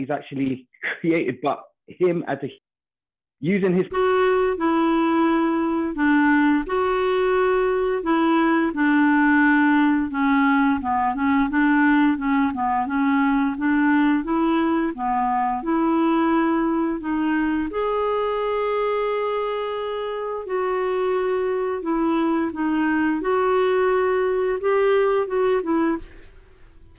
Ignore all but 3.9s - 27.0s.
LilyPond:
\new Staff \with { instrumentName = "clarinet" } { \time 4/4 \tempo 4 = 87 fis'4 e'2 d'4 | fis'2 e'4 d'4~ | d'4 cis'4 b8 cis'8 d'4 | cis'8 b8 cis'4 d'4 e'4 |
b4 e'2 dis'4 | gis'1 | fis'2 e'4 dis'4 | fis'2 g'4 fis'8 e'8 | }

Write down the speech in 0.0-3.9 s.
he's actually created, but him as a using his